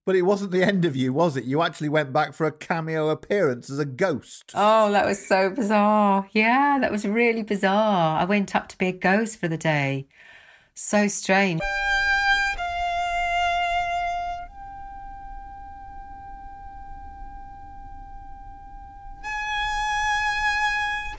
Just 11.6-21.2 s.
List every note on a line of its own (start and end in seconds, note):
11.60 12.55 G5
12.57 14.47 F5
14.47 19.23 G5
19.23 21.13 G#5